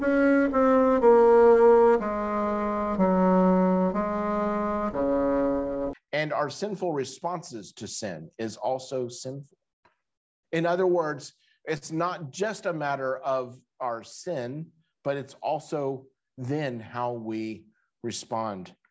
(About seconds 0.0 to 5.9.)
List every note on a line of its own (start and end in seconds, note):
0.00 0.49 C#4
0.52 1.00 C4
1.00 1.99 A#3
1.99 2.97 G#3
2.97 3.93 F#3
3.93 4.91 G#3
4.92 5.90 C#3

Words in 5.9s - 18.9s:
and our sinful responses to sin is also sinful. In other words, it's not just a matter of our sin, but it's also then how we respond